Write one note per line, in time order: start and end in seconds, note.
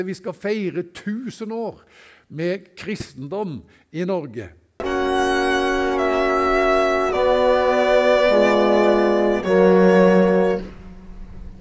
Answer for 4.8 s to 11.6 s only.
4.80 7.13 A#3
4.80 7.12 C#4
4.80 8.26 F#4
4.80 5.98 F#5
5.98 7.12 E5
7.12 9.42 B3
7.12 8.28 B3
7.12 9.42 D5
8.28 9.43 G#3
8.28 9.42 F4
9.42 10.58 F#3
9.42 10.61 A#3
9.42 10.58 F#4
9.42 10.59 C#5